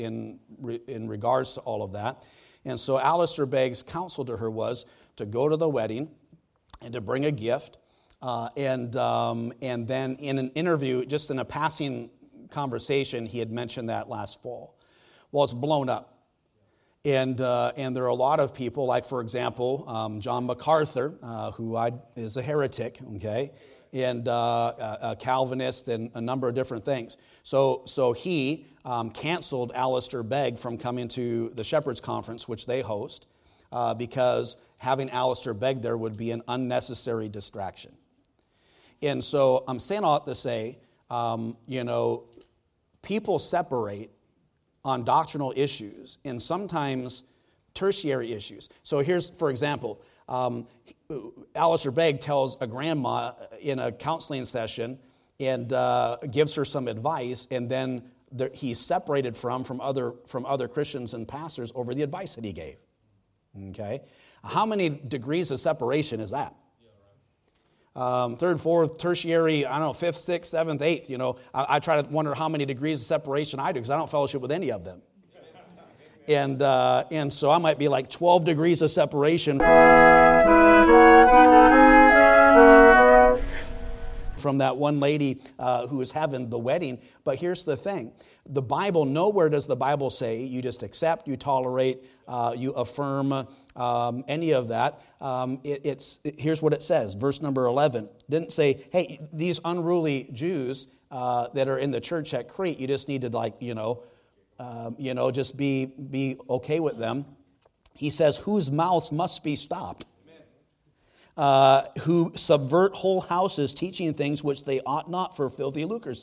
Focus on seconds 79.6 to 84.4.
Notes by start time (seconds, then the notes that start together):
79.60 E3 B3 G#4 E5
80.43 G#3 E4 B4
80.86 A#3 C#5 F#5
81.26 B3 B4
81.32 D#4
81.51 A4
81.69 C4 G#4 G#5
82.10 C#4 E5
82.53 A#3 F#4
82.91 B3 D#5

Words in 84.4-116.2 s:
from that one lady uh, who was having the wedding. But here's the thing the Bible, nowhere does the Bible say you just accept, you tolerate, uh, you affirm um, any of that. Um, it, it's, it, here's what it says, verse number 11. Didn't say, hey, these unruly Jews uh, that are in the church at Crete, you just need to, like, you know, um, you know, just be, be okay with them. He says, whose mouths must be stopped uh, who subvert whole houses, teaching things which they ought not for filthy lucre's